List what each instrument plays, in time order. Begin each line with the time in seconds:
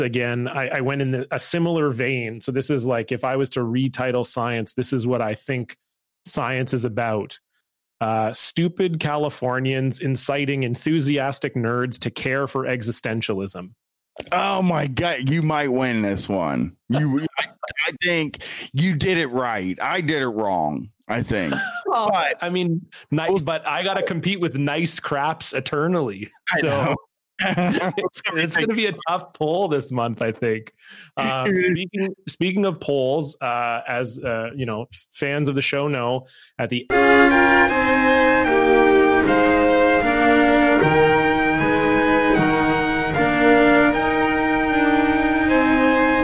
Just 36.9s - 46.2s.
36.90 double bass C#4, cello F4, violin G#4, trumpet F5
37.30 violin A#4, trumpet G5
37.68 double bass C4, cello D#4, violin C5, trumpet G#5
38.44 double bass A#3, violin G4, trumpet G5
39.25 double bass G#3, violin C5, trumpet F5
40.01 double bass A#3, cello D4, violin A#4
40.80 double bass D#3, cello D#4, trumpet G5
41.58 double bass G#3, violin B4, trumpet G#5
42.34 double bass D#3, violin A#4, trumpet F#5
43.14 double bass A#3, cello D4, trumpet F5
43.93 cello D#4, double bass D#4, trumpet G5
44.70 double bass D4
45.47 double bass C4, violin C5, trumpet G#5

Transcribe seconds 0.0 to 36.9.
again, I, I went in the, a similar vein. So this is like if I was to retitle science, this is what I think science is about uh, stupid Californians inciting enthusiastic nerds to care for existentialism. Oh my god, you might win this one. You, I, I, think you did it right. I did it wrong. I think. well, but, I mean, nice, but I got to compete with nice craps eternally. So it's, it's going to be a tough poll this month, I think. Um, speaking speaking of polls, uh, as uh, you know, fans of the show know, at the